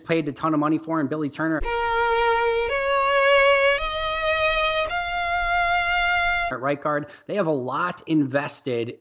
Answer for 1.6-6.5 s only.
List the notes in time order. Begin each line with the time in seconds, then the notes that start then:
1.63 A#4
2.69 C#5
3.78 D#5
4.89 F5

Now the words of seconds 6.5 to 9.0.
at right guard. They have a lot invested